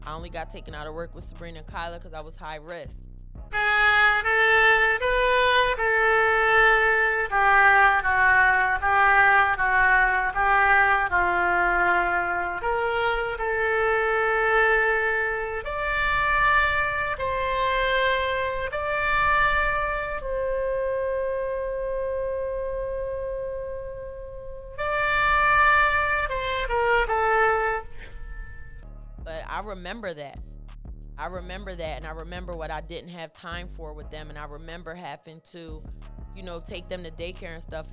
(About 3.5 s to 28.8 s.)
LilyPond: \new Staff \with { instrumentName = "oboe" } { \time 4/4 \tempo 4 = 79 gis'4 a'4 b'4 a'4~ | a'4 g'4 fis'4 g'4 | fis'4 g'4 f'2 | ais'4 a'2. |
d''2 c''2 | d''2 c''2~ | c''1 | d''2 c''8 ais'8 a'4 | }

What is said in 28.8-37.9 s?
But I remember that. I remember that. And I remember what I didn't have time for with them. And I remember having to, you know, take them to daycare and stuff.